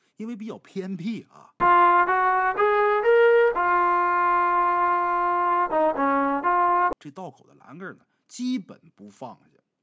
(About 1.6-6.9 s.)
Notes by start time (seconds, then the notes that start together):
1.60 F4
2.07 F#4
2.57 G#4
3.03 A#4
3.54 F4
5.70 D#4
5.96 C#4
6.43 F4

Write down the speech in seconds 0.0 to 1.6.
因为比较偏僻啊。